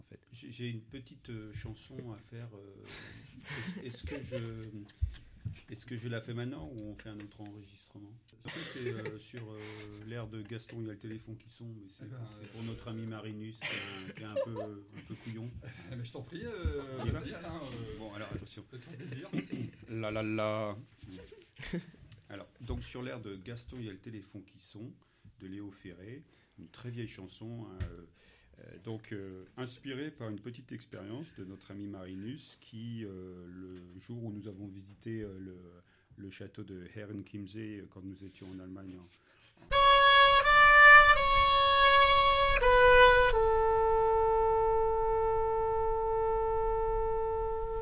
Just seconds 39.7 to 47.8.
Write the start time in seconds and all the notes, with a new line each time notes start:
39.71 C#5
40.43 D5
41.15 C#5
42.61 B4
43.32 A4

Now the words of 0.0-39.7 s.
fait. J'ai une petite euh, chanson à faire. euh, Est-ce que je. Est-ce que je la fais maintenant ou on fait un autre enregistrement? C'est euh, sur euh, l'air de Gaston, il y a le téléphone qui sonne, mais c'est Eh ben, c'est pour notre ami Marinus qui est un, qui est un peu, un peu couillon. Eh ben, je t'en prie, euh, vas-y Alain. euh, Bon, alors attention. Plaisir. La la la. Donc sur l'air de Gaston, il y a le téléphone qui sonne de Léo Ferré, une très vieille chanson. hein, euh, euh, donc euh, inspirée par une petite expérience de notre ami Marinus qui, le jour où nous avons visité le, château de Herrenchiemsee quand nous étions en Allemagne